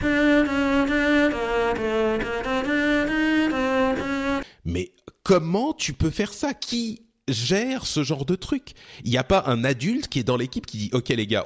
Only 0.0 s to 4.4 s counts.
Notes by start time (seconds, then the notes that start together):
0.02 D4
0.46 C#4
0.88 D4
1.31 A#3
1.76 A3
2.22 A#3
2.44 C4
2.64 D4
3.07 D#4
3.50 C4
3.99 C#4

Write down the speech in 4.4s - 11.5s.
Mais comment tu peux faire ça? Qui gère ce genre de truc? Il n'y a pas un adulte qui est dans l'équipe qui dit OK les gars,